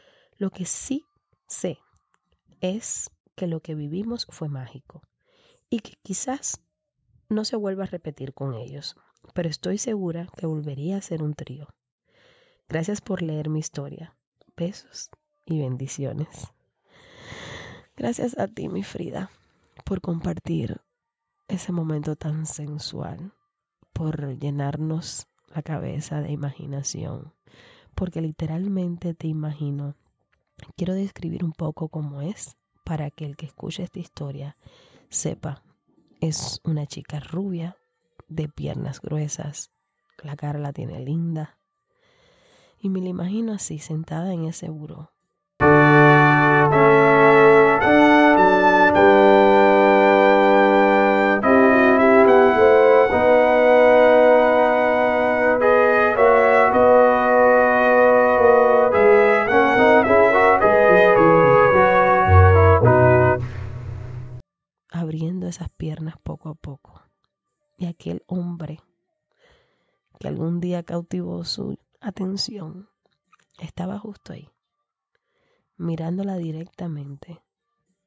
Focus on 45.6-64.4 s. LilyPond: <<
  \new Staff \with { instrumentName = "trumpet" } { \time 4/4 \tempo 4 = 108 d''2 e''2 | fis''4 a''4 g''2~ | g''2~ g''8 dis''4 e''8 | fis''1~ |
fis''2 dis''4 e''4 | dis''1 | e''4 fis''4 e''4 dis''4 | cis''2. b'4 | }
  \new Staff \with { instrumentName = "horn" } { \time 4/4 a'1~ | a'2 b'2~ | b'2~ b'8 g'8 fis'8 g'8~ | g'8 c''4 b'2~ b'8~ |
b'2. cis''4 | b'1~ | b'4 ais'4 gis'8 ais'8 b'4~ | b'2 ais'4 fis'4 | }
  \new Staff \with { instrumentName = "trombone" } { \time 4/4 fis'2 cis'2 | d'1~ | d'2~ d'8 e'4.~ | e'4. dis'2~ dis'8~ |
dis'2 gis'4 fis'4~ | fis'1 | gis'4 cis'8 dis'8 e'8 fis'8 gis'4~ | gis'4 fis'4. e'8 dis'4 | }
  \new Staff \with { instrumentName = "tuba" } { \time 4/4 d2 a2 | d'4 fis4 g2~ | g2~ g8 c'4. | b8 a4 b2~ b8~ |
b2. ais4 | b2. ais4 | gis4 ais8 c'8 cis'4 gis8 fis8 | e8 cis8 fis4 fis,4 b,4 | }
>>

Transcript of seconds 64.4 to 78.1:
abriendo esas piernas poco a poco. Y aquel hombre que algún día cautivó su atención estaba justo ahí, mirándola directamente,